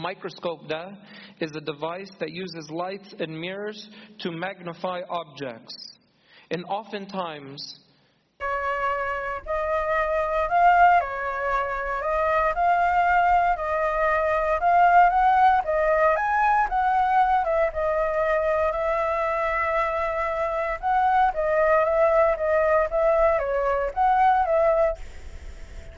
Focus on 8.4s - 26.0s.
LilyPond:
\new Staff \with { instrumentName = "flute" } { \time 4/4 \tempo 4 = 116 cis''2 dis''2 | f''4 cis''2 dis''4 | f''2 dis''2 | f''4 fis''4 dis''4 gis''4 |
fis''4. e''8 dis''2 | e''1 | fis''4 dis''4 e''4 dis''4 | e''4 cis''4 fis''4 e''4 | }